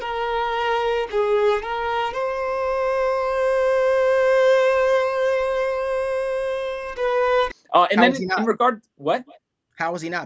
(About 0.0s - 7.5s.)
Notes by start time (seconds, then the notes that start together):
0.00 A#4
1.11 G#4
1.62 A#4
2.13 C5
6.96 B4